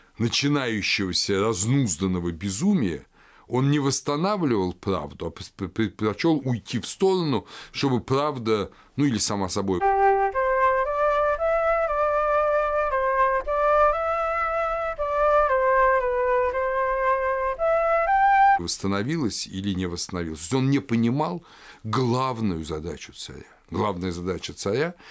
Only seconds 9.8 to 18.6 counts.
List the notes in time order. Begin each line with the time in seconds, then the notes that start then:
9.80 G4
10.33 C5
10.85 D5
11.38 E5
11.87 D5
12.90 C5
13.46 D5
13.92 E5
14.98 D5
15.48 C5
16.00 B4
16.52 C5
17.58 E5
18.06 G5